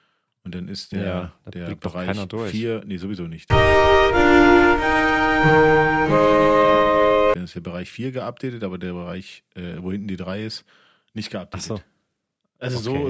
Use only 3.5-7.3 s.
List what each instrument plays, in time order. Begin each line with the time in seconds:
3.50 double bass D#4, viola G4, saxophone A#4, clarinet D#5
4.12 double bass D4, viola F4, clarinet F5
4.78 double bass D#4, viola D#4, clarinet G5
5.43 double bass D#3
6.08 double bass G#3, saxophone C5, clarinet D#5